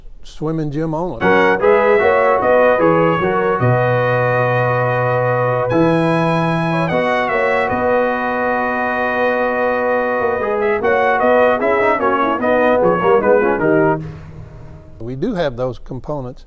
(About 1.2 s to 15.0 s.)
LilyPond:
<<
  \new Staff \with { instrumentName = "trumpet" } { \time 4/4 \tempo 4 = 150 fis''4 e''2 dis''4 | cis''2 dis''2~ | dis''2.~ dis''16 gis''8.~ | gis''2~ gis''16 fis''4 e''8.~ |
e''16 dis''2.~ dis''8.~ | dis''2.~ dis''8 e''8 | fis''4 dis''4 e''4 cis''4 | dis''4 cis''4 b'4 ais'4 | }
  \new Staff \with { instrumentName = "horn" } { \time 4/4 ais'4 b'4 cis''4 b'4~ | b'4 ais'4 b'2~ | b'1~ | b'4.~ b'16 cis''8 dis''4 cis''8.~ |
cis''16 b'2.~ b'8.~ | b'1 | cis''4 b'4 gis'4 fis'8 e'8 | dis'4 gis'8 ais'8 dis'8 f'8 g'4 | }
  \new Staff \with { instrumentName = "trombone" } { \time 4/4 cis'4 gis'4 fis'2 | gis'4 fis'2.~ | fis'2.~ fis'16 e'8.~ | e'2~ e'16 fis'4.~ fis'16~ |
fis'1~ | fis'2. gis'4 | fis'2 e'8 dis'8 cis'4 | b4. ais8 b8 cis'8 dis'4 | }
  \new Staff \with { instrumentName = "tuba" } { \time 4/4 fis4 gis4 ais4 b4 | e4 fis4 b,2~ | b,2.~ b,16 e8.~ | e2~ e16 b4 ais8.~ |
ais16 b2.~ b8.~ | b2~ b8 ais8 gis4 | ais4 b4 cis'4 ais4 | b4 f8 g8 gis4 dis4 | }
>>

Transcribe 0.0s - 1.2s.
swimming gym only.